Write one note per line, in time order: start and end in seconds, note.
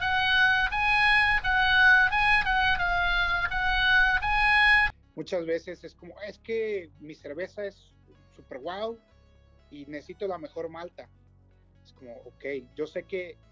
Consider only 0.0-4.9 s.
0.00 0.70 F#5
0.71 1.41 G#5
1.43 2.10 F#5
2.10 2.45 G#5
2.45 2.78 F#5
2.78 3.48 F5
3.50 4.20 F#5
4.21 4.90 G#5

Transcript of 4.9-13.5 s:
Muchas veces es como, es que mi cerveza es super wow y necesito la mejor malta. Es como, ok, yo sé que,